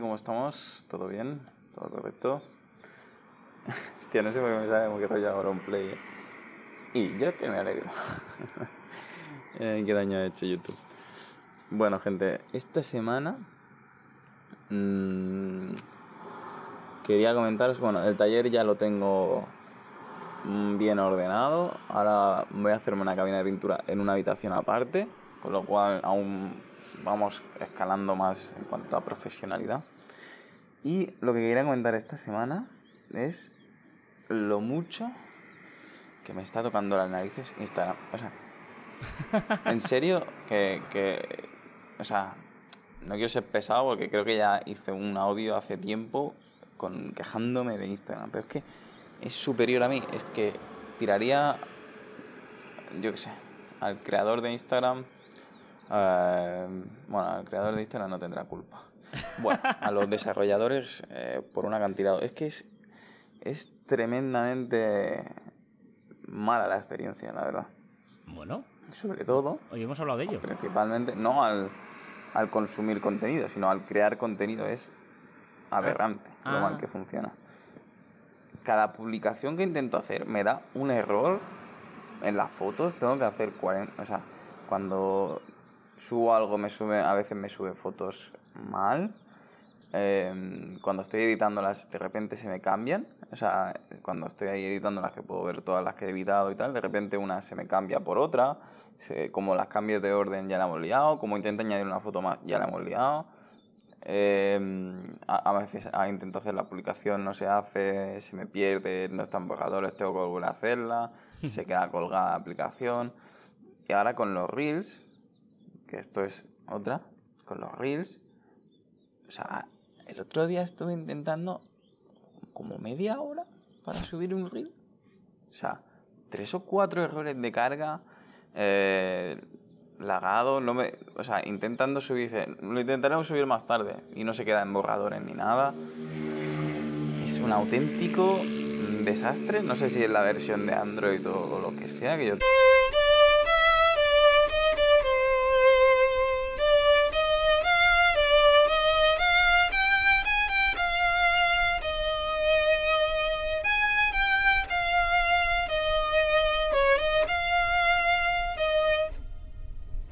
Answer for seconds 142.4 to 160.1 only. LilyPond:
\new Staff \with { instrumentName = "violin" } { \time 4/4 \tempo 4 = 115 c''4 d''4 e''4 d''4 | dis''8 d''8 c''2. | d''4 dis''4 f''4 d''4 | dis''4 f''4 g''4 gis''8 g''8 |
f''2 dis''2~ | dis''4. gis''4 g''4 f''8~ | f''4. dis''2 cis''8 | dis''8 f''2~ f''8 dis''4 | }